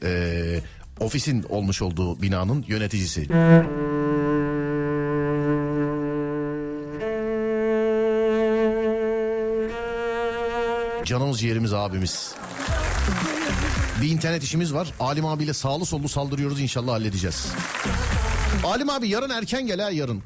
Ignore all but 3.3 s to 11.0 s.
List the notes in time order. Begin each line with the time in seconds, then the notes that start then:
3.30 E3
3.64 D3
6.99 A3
9.69 A#3